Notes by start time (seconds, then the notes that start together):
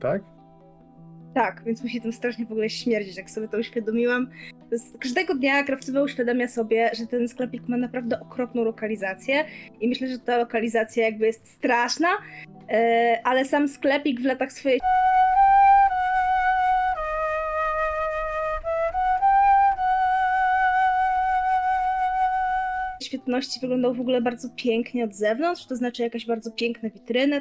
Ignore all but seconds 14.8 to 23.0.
14.80 F#5
15.35 G5
15.88 F#5
16.95 D#5
18.63 E5
18.91 F#5
19.19 G5
19.74 F#5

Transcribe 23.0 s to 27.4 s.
świetności wyglądał w ogóle bardzo pięknie od zewnątrz, to znaczy jakaś bardzo piękna witryna,